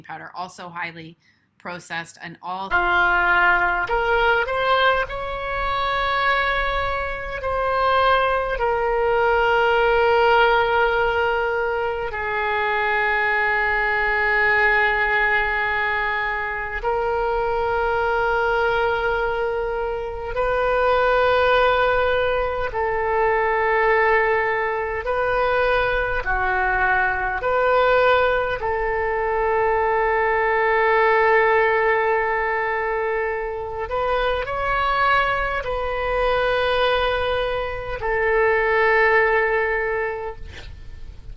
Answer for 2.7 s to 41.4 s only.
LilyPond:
\new Staff \with { instrumentName = "oboe" } { \time 4/4 \tempo 4 = 51 f'4 ais'8 c''8 cis''2 | c''4 ais'2. | gis'1 | ais'2. b'4~ |
b'4 a'2 b'4 | fis'4 b'4 a'2~ | a'2~ a'8 b'8 cis''4 | b'2 a'2 | }